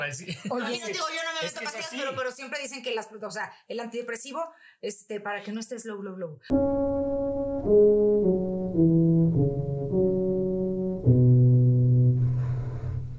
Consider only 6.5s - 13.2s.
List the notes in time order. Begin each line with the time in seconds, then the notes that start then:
6.50 C#4
7.65 G#3
8.22 F#3
8.73 E3
9.36 C#3
9.90 F#3
11.06 B2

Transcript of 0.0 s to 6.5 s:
Oye, Es yo que- digo, yo no me meto es pastillas, pero, pero siempre dicen que las, o sea, el antidepresivo, este, para que no estés low, low, low.